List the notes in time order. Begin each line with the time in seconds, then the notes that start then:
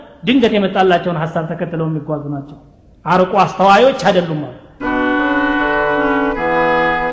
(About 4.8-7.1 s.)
4.80 B2 D4 F#4 B4
5.17 C#3
5.57 D3
5.95 C#4
6.35 E3 B3 G#4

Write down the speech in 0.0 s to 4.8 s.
ድንገት የመጣላቸውን ሀሳብ ተከትለው የሚጓዙ ናቸው። አርቆ አስተዋዮች አይደሉም ማለት